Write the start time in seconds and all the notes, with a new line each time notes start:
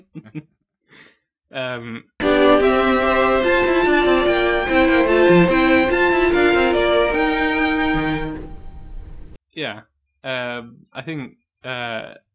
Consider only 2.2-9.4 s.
2.20 B3 D4 G4 D5
2.59 C4 E5
3.00 G4 C5
3.41 F4 A5
3.66 E4
3.85 D4 D5
4.05 C4
4.25 A#3 G5
4.66 C4 E4 C5
4.88 A#3
5.05 A3 F4 A5
5.29 F3
5.47 C4 E4 G5
5.86 F4 A5
6.11 E4
6.30 D4 A#4 F5
6.54 C4
6.73 A#3 D5
7.12 D#4 G5
7.93 D#3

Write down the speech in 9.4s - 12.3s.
yeah. Um, I think uh,